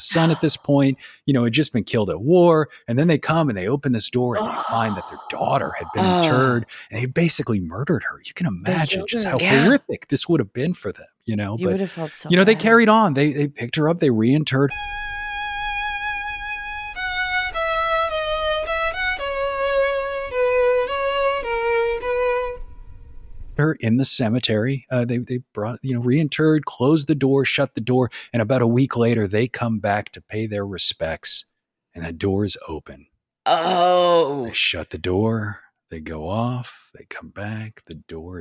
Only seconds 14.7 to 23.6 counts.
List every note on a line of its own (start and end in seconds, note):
14.70 16.94 G#5
16.95 17.51 F#5
17.54 18.10 E5
18.10 18.66 D#5
18.66 18.93 E5
18.93 19.18 F#5
19.18 20.30 C#5
20.31 20.87 B4
20.87 21.43 C#5
21.43 21.99 A#4
22.01 22.57 B4